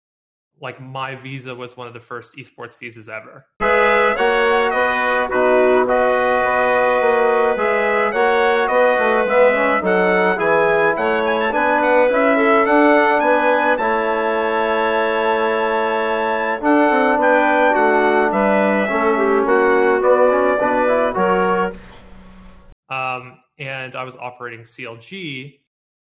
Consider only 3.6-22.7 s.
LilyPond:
<<
  \new Staff \with { instrumentName = "trumpet" } { \time 4/4 \tempo 4 = 106 e''4 fis''4 dis''4 b'4 | dis''2. e''4 | fis''4 dis''4 e''4 fis''4 | gis''4 fis''8 gis''16 a''16 gis''8 fis''8 e''4 |
fis''4 gis''4 a''2~ | a''2. fis''4 | g''4 fis''4 e''2 | fis''4 d''2 cis''4 | }
  \new Staff \with { instrumentName = "clarinet" } { \time 4/4 b'4 cis''4 b'4 fis'4 | b'1 | cis''4 b'2 a'4 | gis'4 cis''4 b'4. a'8~ |
a'4 b'4 cis''2~ | cis''2. a'4 | b'4 fis'4 b'4 a'8 g'8 | fis'2 b'4 ais'4 | }
  \new Staff \with { instrumentName = "trombone" } { \time 4/4 gis'4 fis'2 dis'4 | fis'2. gis'4 | fis'2 b8 cis'8 dis'4 | e'2 d'4 e'4 |
d'2 e'2~ | e'2. d'4~ | d'2. cis'4~ | cis'4 b8 cis'8 d'8 e'8 fis'4 | }
  \new Staff \with { instrumentName = "bassoon" } { \time 4/4 gis4 ais4 b4 b,4~ | b,4 b4 ais4 gis4 | ais4 b8 a8 gis4 fis4 | e4 a4 b4 cis'4 |
d'4 b4 a2~ | a2. d'8 c'8 | b4 a4 g4 a4 | ais4 b4 b,4 fis4 | }
>>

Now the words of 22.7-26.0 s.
Um, and I was operating CLG.